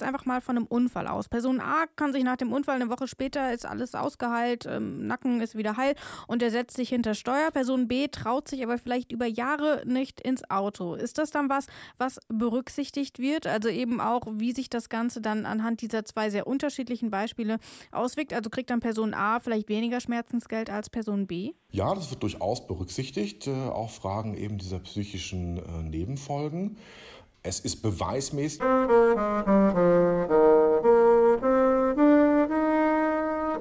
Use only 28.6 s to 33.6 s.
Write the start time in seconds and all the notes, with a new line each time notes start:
28.60 C4
28.87 A#3
29.15 G#3
29.45 G3
29.73 F3
30.27 D#3
30.82 A#3
31.41 C4
31.95 D4
32.48 D#4